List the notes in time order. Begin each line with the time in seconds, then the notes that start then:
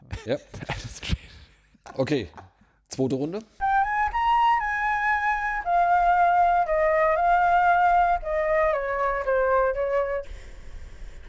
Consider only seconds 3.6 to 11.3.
3.60 G5
3.84 G#5
4.12 A#5
4.60 G#5
5.64 F5
6.66 D#5
7.16 F5
8.22 D#5
8.73 C#5
9.25 C5
9.74 C#5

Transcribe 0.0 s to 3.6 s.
Ja. Okay. Zweite Runde.